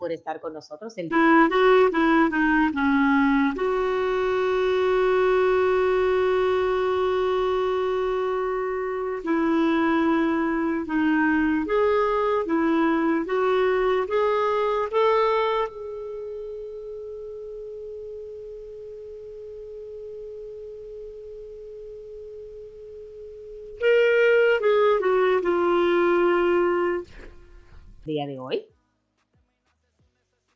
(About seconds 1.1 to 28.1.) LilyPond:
\new Staff \with { instrumentName = "clarinet" } { \time 4/4 \tempo 4 = 74 e'8 fis'8 e'8 dis'8 cis'4 fis'4~ | fis'1~ | fis'2 e'2 | dis'4 gis'4 e'4 fis'4 |
gis'4 a'4 gis'2~ | gis'1~ | gis'1 | ais'4 gis'8 fis'8 f'2 | }